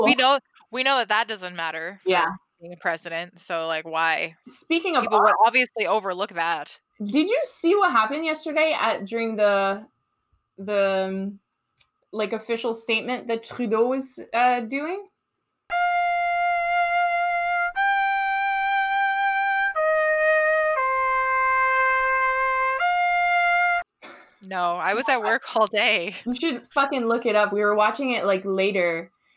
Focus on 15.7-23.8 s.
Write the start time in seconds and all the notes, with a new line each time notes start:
15.70 F5
17.75 G5
19.75 D#5
20.76 C5
22.79 F5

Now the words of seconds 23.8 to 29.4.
No, I was at work all day. You should fucking look it up. We were watching it like later,